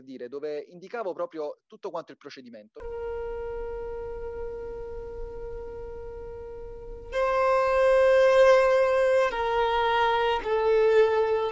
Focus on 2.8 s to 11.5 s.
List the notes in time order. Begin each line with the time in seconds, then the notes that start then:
2.80 A#4
7.12 C5
9.31 A#4
10.44 A4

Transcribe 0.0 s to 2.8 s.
dire, dove indicavo proprio tutto quanto il procedimento,